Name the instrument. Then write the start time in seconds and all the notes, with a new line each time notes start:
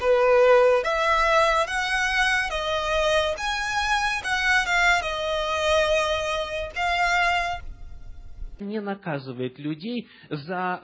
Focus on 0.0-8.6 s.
violin
0.00 B4
0.83 E5
1.66 F#5
2.50 D#5
3.37 G#5
4.24 F#5
4.66 F5
5.01 D#5
6.75 F5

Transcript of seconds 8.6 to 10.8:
не наказывает людей за